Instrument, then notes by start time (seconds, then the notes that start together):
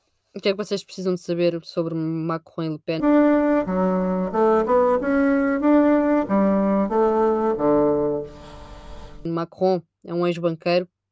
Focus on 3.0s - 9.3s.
bassoon
3.00 D4
3.66 F#3
4.32 A3
4.65 B3
5.01 C#4
5.60 D4
6.28 G3
6.89 A3
7.57 D3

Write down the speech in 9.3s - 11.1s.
Macron é um ex-banqueiro